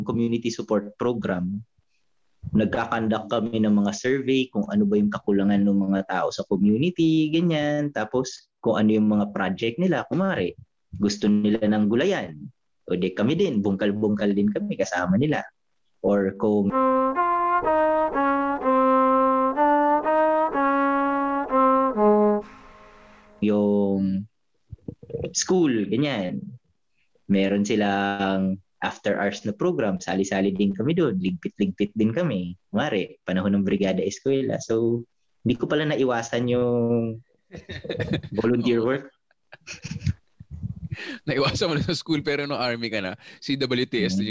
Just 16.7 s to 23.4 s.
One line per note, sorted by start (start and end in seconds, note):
16.70 17.15 C4
17.15 17.62 F4
17.64 18.12 D#4
18.13 18.61 C#4
18.62 19.55 C4
19.55 20.02 D4
20.04 20.51 D#4
20.53 21.48 C#4
21.49 21.94 C4
21.94 22.42 G#3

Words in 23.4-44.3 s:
yung school, ganyan. Meron silang after hours na program, sali-sali din kami doon, ligpit-ligpit din kami. Kumari, panahon ng Brigada Eskwela. So, hindi ko pala naiwasan yung volunteer work. Naiwasan mo na sa school pero no army ka na, CWTS din